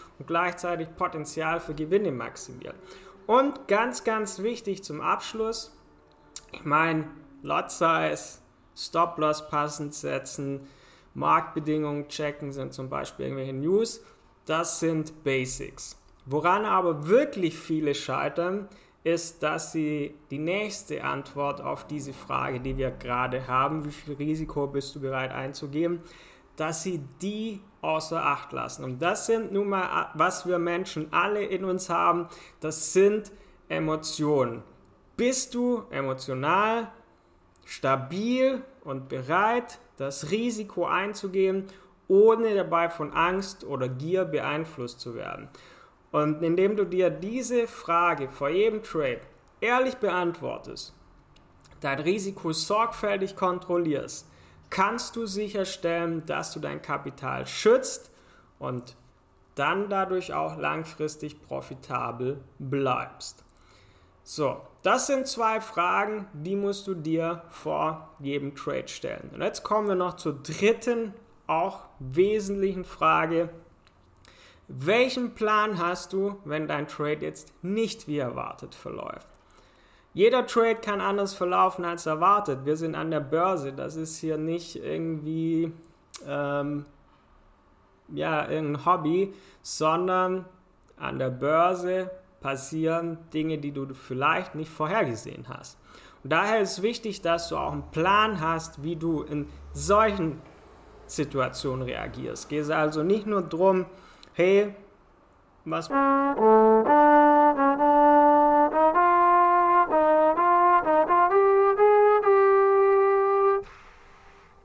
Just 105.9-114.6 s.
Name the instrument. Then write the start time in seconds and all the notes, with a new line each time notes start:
trombone
105.90 C#4
106.38 A3
106.87 D4
107.55 C#4
107.77 D4
108.71 D#4
108.94 F4
109.91 D#4
110.36 F4
110.83 D#4
111.07 F4
111.30 G4
111.77 G#4
112.22 G4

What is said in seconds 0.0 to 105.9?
und gleichzeitig Potenzial für Gewinne maximiert? Und ganz, ganz wichtig zum Abschluss, ich meine, Lot Size, Stop Loss passend setzen, Marktbedingungen checken sind zum Beispiel irgendwelche News. Das sind Basics. Woran aber wirklich viele scheitern, ist, dass sie die nächste Antwort auf diese Frage, die wir gerade haben, wie viel Risiko bist du bereit einzugeben, dass sie die außer Acht lassen. Und das sind nun mal, was wir Menschen alle in uns haben, das sind Emotionen. Bist du emotional stabil und bereit, das Risiko einzugehen, ohne dabei von Angst oder Gier beeinflusst zu werden? Und indem du dir diese Frage vor jedem Trade ehrlich beantwortest, dein Risiko sorgfältig kontrollierst, kannst du sicherstellen, dass du dein Kapital schützt und dann dadurch auch langfristig profitabel bleibst. So, das sind zwei Fragen, die musst du dir vor jedem Trade stellen. Und jetzt kommen wir noch zur dritten, auch wesentlichen Frage. Welchen Plan hast du, wenn dein Trade jetzt nicht wie erwartet verläuft? Jeder Trade kann anders verlaufen als erwartet. Wir sind an der Börse. Das ist hier nicht irgendwie ähm, ja, irgendein Hobby, sondern an der Börse passieren Dinge, die du vielleicht nicht vorhergesehen hast. Und daher ist wichtig, dass du auch einen Plan hast, wie du in solchen Situationen reagierst. Geht es also nicht nur darum, hey, was